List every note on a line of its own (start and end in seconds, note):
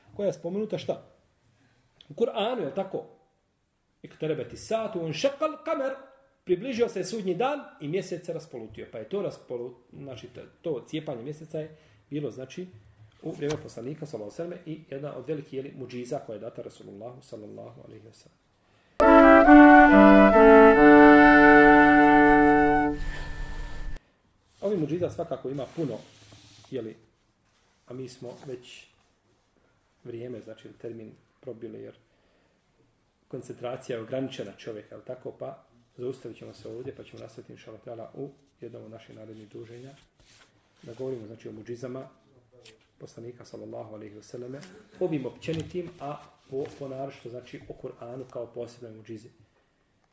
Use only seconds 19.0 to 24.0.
19.00 19.44 C#4
19.00 19.44 E4
19.00 19.22 A4
19.00 19.44 E5
19.22 19.44 G4
19.44 20.31 D4
19.44 19.88 D4
19.44 19.88 F#4
19.44 19.88 F#5
19.88 20.32 G3
19.88 20.31 B4
19.88 20.74 E5
20.31 20.74 A3
20.31 20.77 C#4
20.31 22.94 A4
20.74 22.93 D3
20.74 22.97 D4
20.74 22.93 F#5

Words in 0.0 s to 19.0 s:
koja je spomenuta šta? U Kur'anu, je tako? I kterebeti satu, on šekal kamer, približio se sudnji dan i mjesec se raspolutio. Pa je to raspolut, znači to cijepanje mjeseca je bilo, znači, u vrijeme poslanika, sallallahu alaihi i jedna od velikih jeli, muđiza koja je data Rasulullahu, sallallahu alaihi wa sallam.